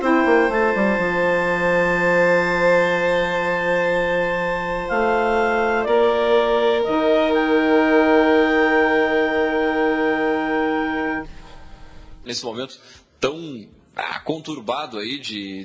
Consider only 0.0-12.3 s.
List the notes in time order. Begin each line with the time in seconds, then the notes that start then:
0.00 C4 E4 C5 G5
0.25 A#3
0.49 A3 F4 A5
0.75 G3
0.98 F3
4.88 A3 F5
5.83 A#3 A#4 D5
6.83 D#3 D#4 D#5
7.33 G5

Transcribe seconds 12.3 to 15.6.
nesse momento tão ah, conturbado aí de